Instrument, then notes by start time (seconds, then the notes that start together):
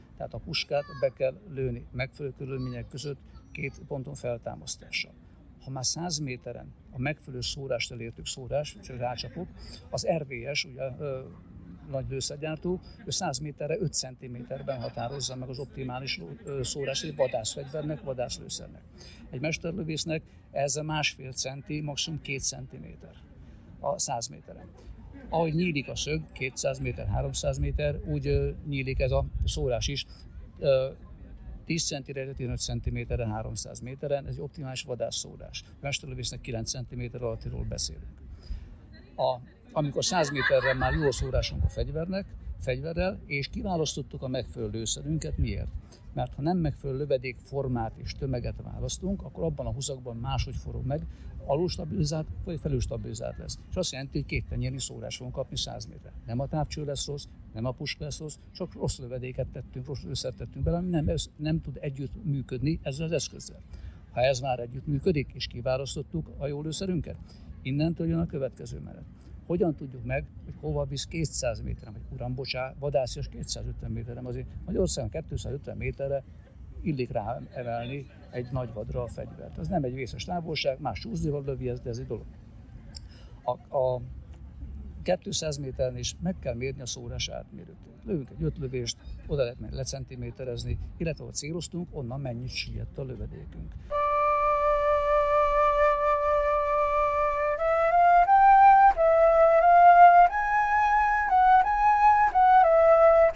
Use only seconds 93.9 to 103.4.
flute
93.90 D5
97.57 E5
97.91 F5
98.26 G5
98.96 E5
99.60 F5
100.29 G#5
101.29 F#5
101.63 G#5
102.32 F#5
102.63 E5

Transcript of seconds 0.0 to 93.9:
Tehát a puskát be kell lőni megfelelő körülmények között két ponton feltámasztással. Ha már 100 méteren a megfelelő szórást elértük, szórás, és rácsapok, az RVS, ugye nagy lőszergyártó, ő 100 méterre 5 cm-ben határozza meg az optimális szórás egy vadászfegyvernek, vadászlőszernek. Egy mesterlövésznek ez a másfél centi, maximum 2 cm a 100 méteren. Ahogy nyílik a szög, 200 méter, 300 méter, úgy nyílik ez a szórás is. 10 cm-re, 15 cm-re, 300 méteren, ez egy optimális vadászszórás. Mesterlövésznek 9 cm alattiról beszélünk. A amikor 100 méterre már jó szórásunk a fegyvernek, fegyverrel, és kiválasztottuk a megfelelő lőszerünket. Miért? Mert ha nem megfelelő lövedék formát és tömeget választunk, akkor abban a húzakban máshogy forog meg, alulstabilizált vagy felülstabilizált lesz. És azt jelenti, hogy két tenyérnyi szórás fogunk kapni 100 méterre. Nem a távcső lesz rossz, nem a rossz, csak rossz lövedéket tettünk, rossz lőszert tettünk bele, ami nem, nem tud együtt működni ezzel az eszközzel. Ha ez már együtt működik, és kiválasztottuk a jó lőszerünket, innentől jön a következő menet hogyan tudjuk meg, hogy hova visz 200 méteren, vagy uram, bocsá, vadászias 250 méteren, azért Magyarországon 250 méterre illik rá emelni egy nagy vadra a fegyvert. Az nem egy vészes távolság, más súzdival lövi ez, de ez egy dolog. A, a 200 méteren is meg kell mérni a szórás átmérőt. Lövünk egy öt lövést, oda lehet menni lecentiméterezni, illetve ha céloztunk, onnan mennyit süllyedt a lövedékünk.